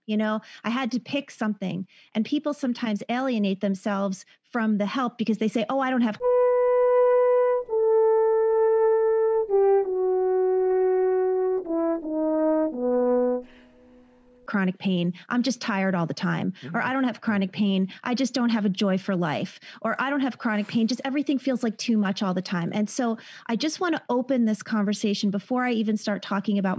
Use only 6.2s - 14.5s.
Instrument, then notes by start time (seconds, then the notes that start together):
horn
6.20 B4
7.69 A4
9.49 G4
9.83 F#4
11.64 E4
12.02 D#4
12.72 B3